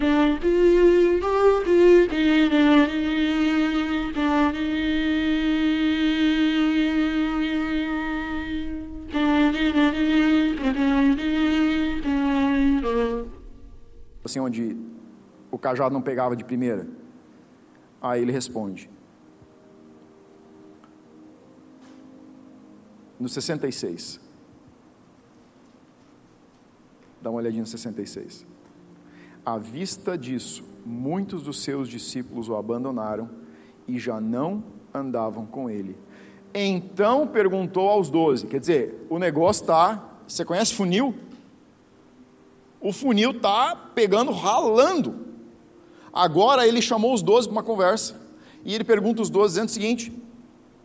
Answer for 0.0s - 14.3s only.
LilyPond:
\new Staff \with { instrumentName = "viola" } { \time 4/4 \tempo 4 = 145 d'4 f'2 g'4 | f'4 dis'4 d'4 dis'4~ | dis'2 d'4 dis'4~ | dis'1~ |
dis'1~ | dis'2 d'4 dis'8 d'8 | dis'4. cis'16 c'16 cis'4 dis'4~ | dis'4 cis'2 ais4 | }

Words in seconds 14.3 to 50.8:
assim, onde o cajado não pegava de primeira. Aí ele responde: no 66. Dá uma olhadinha no 66. À vista disso, muitos dos seus discípulos o abandonaram e já não andavam com ele. Então perguntou aos doze, quer dizer, o negócio está. Você conhece funil? O funil está pegando, ralando. Agora ele chamou os doze para uma conversa. E ele pergunta os doze, dizendo o seguinte: